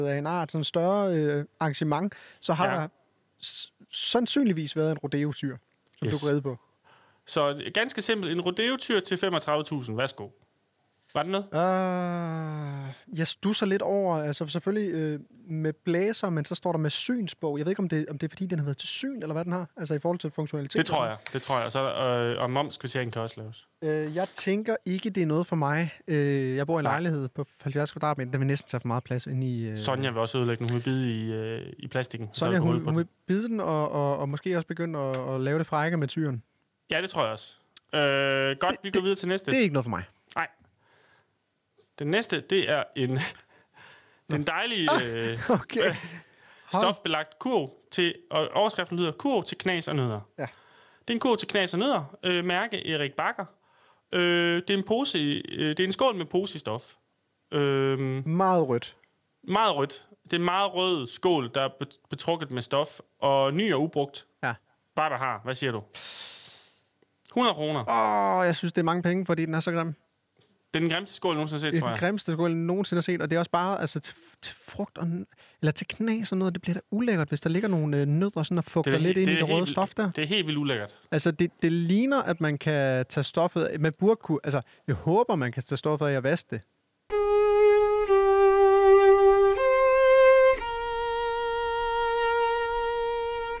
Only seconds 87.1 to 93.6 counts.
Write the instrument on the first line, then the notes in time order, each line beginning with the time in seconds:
violin
87.10 G#4
88.08 G4
89.56 C5
90.59 A#4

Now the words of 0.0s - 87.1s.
af en art, sådan en større øh, arrangement, så har Ja. der sandsynligvis været en rodeo-tyr, som Yes. du kan på. Så ganske simpelt. En rodeotyr til 35.000. Værsgo. Var det noget? Uh, jeg stusser lidt over, altså selvfølgelig øh, med blæser, men så står der med synsbog. Jeg ved ikke, om det, om det er, fordi den har været til syn, eller hvad den har, altså i forhold til funktionalitet. Det tror jeg. Det tror jeg. Så, øh, og momskvittering kan også laves. Øh, jeg tænker ikke, det er noget for mig. Øh, jeg bor i en Nej. lejlighed på 70 kvadratmeter. Den vil næsten tage for meget plads ind i... Øh, Sonja vil også ødelægge den. Hun vil bide i, øh, i plastikken. Sonja, hun, hun vil bide den, og, og, og måske også begynde at, at lave det frække med tyren. Ja, det tror jeg også. Øh, godt, vi går videre til næste. Det er ikke noget for mig. Den næste, det er en, den dejlige øh, Okay. stofbelagt kurv til, og overskriften lyder, kurv til knas og nødder. Ja. Det er en kurv til knas og nødder, øh, mærke Erik Bakker. Øh, det, er en pose, øh, det er en skål med pose i stof. Øh, Meget rødt. meget rødt. Det er en meget rød skål, der er bet- betrukket med stof, og ny og ubrugt. Ja. Bare der har. Hvad siger du? 100 kroner. Åh, jeg synes, det er mange penge, fordi den er så grim. Det er den grimmeste skål, jeg nogensinde har set, Det tror er den jeg. grimmeste skål, jeg nogensinde har set, og det er også bare altså, til, til frugt og, eller til knas og noget. Det bliver da ulækkert, hvis der ligger nogle øh, nødder sådan og fugter er lidt ind i det røde stof der. Det er helt vildt ulækkert. Altså, det, det ligner, at man kan tage stoffet af- med burku. Altså, jeg håber, man kan tage stoffet af at vaske det.